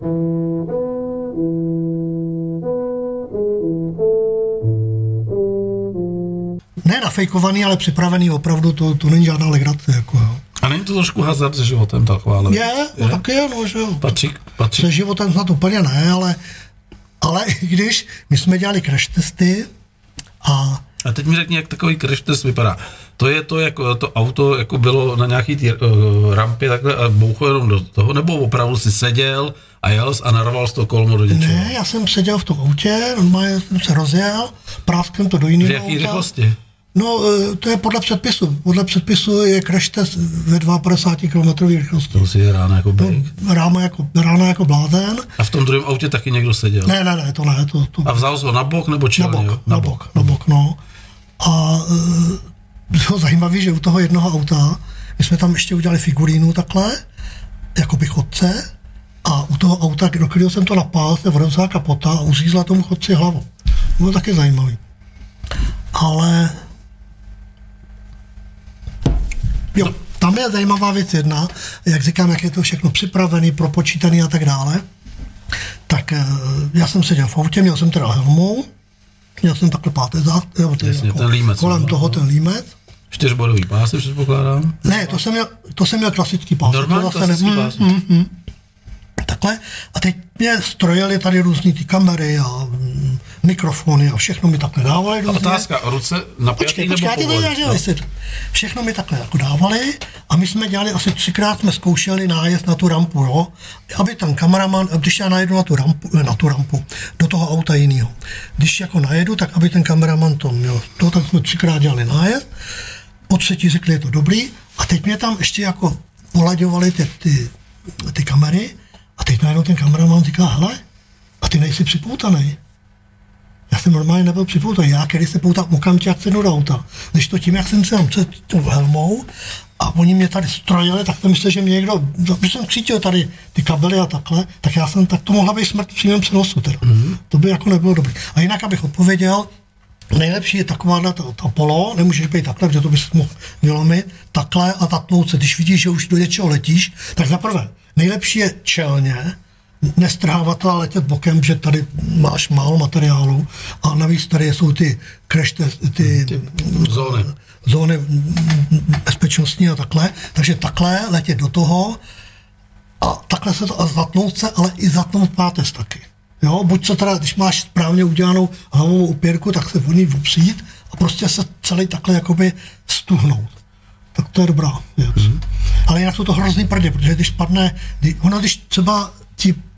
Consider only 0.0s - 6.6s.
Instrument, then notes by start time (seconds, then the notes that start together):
tuba
0.01 E3
0.67 B3
1.33 E3
2.62 B3
3.32 G#3
3.60 E3
3.97 A3
4.61 A2
5.29 G3
5.93 F3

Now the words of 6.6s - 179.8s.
ne nafejkovaný, ale připravený opravdu, to, to není žádná legrace. Jako, jo. A není to trošku hazard se životem taková Je, no taky je, no, že jo. Patří, patří. Se životem snad úplně ne, ale, ale i když my jsme dělali crash testy a A teď mi řekni, jak takový crash test vypadá. To je to, jako to auto jako bylo na nějaký tý, uh, rampě takhle a bouchlo jenom do toho, nebo opravdu si seděl a jel a narval z toho kolmo do něčeho? ne, já jsem seděl v tom autě, normálně jsem se rozjel, práskl to do V jiného jaký auta. rychlosti? No, eh, to je podle předpisu. Podle předpisu je crash test ve 52 km rychlosti. To si je ráno jako bejk. Ráno jako, ráno jako blázen. A v tom druhém autě taky někdo seděl. Ne, ne, ne, to ne, to, to A vzal jsi ho na bok nebo na čelně? bok, jo? na bok, na bok, no. A e, bylo zajímavé, že u toho jednoho auta, my jsme tam ještě udělali figurínu takhle, jako by chodce, a u toho auta, do kterého jsem to napál, se vrozá kapota a uřízla tomu chodci hlavu. Bylo taky zajímavý. Ale Jo, tam je zajímavá věc jedna, jak říkám, jak je to všechno připravený, propočítaný a tak dále. Tak eh, já jsem seděl v autě, měl jsem teda helmu, měl jsem takhle páté zát, jo, ty, Jasně, ten límec, kolem no. toho ten límec. Čtyřbodový pásy předpokládám. Ne, to jsem měl, to jsem měl klasický pás. Normální to zase ne- klasický mm, pás. mm, mm. Takhle. A teď mě strojili tady různý ty kamery a mm, mikrofony a všechno mi takhle dávali. A otázka, ruce napjatý Počkej, nebo počkej, já ti to No. Všechno mi takhle jako dávali a my jsme dělali asi třikrát jsme zkoušeli nájezd na tu rampu, jo, aby ten kameraman, když já najedu na tu rampu, eh, na tu rampu, do toho auta jiného, když jako najedu, tak aby ten kameraman to měl, to tak jsme třikrát dělali nájezd, po třetí řekli, je to dobrý. A teď mě tam ještě jako polaďovali ty, ty, ty kamery a teď najednou ten kameraman říká, hele, a ty nejsi připoutaný. Já jsem normálně nebyl připoutaný. Já, když se poutám okamžitě, jak sednu do auta. Když to tím, jak jsem se tam před tou helmou a oni mě tady strojili, tak jsem myslel, že mě někdo, když jsem cítil tady ty kabely a takhle, tak já jsem, tak to mohla být smrt v přímém přenosu. Teda. Mm-hmm. To by jako nebylo dobré. A jinak, abych odpověděl, Nejlepší je taková ta, ta polo, nemůžeš být takhle, protože to bys mohl vylomit, takhle a tatnout se. Když vidíš, že už do něčeho letíš, tak za prvé, nejlepší je čelně, nestrhávat to a letět bokem, že tady máš málo materiálu a navíc tady jsou ty crash test, ty, Zóny. zóny bezpečnostní a takhle, takže takhle letět do toho a takhle se to a zatnout se, ale i zatnout páteř taky. Jo, buď se teda, když máš správně udělanou hlavovou upěrku, tak se v ní opřít a prostě se celý takhle jakoby stuhnout. Tak to je dobrá věc. Mm. Ale jinak jsou to hrozný prdě, protože když spadne, kdy, ono když třeba ti